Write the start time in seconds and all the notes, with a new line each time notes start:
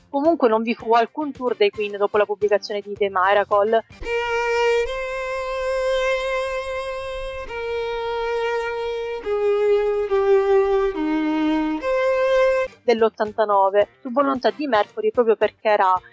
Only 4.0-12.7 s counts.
4.04 A#4
4.86 C5
7.48 A#4
9.24 G#4
10.09 G4
10.94 D#4
11.81 C5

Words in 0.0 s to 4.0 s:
Comunque non vi fu alcun tour dei Queen dopo la pubblicazione di The Miracle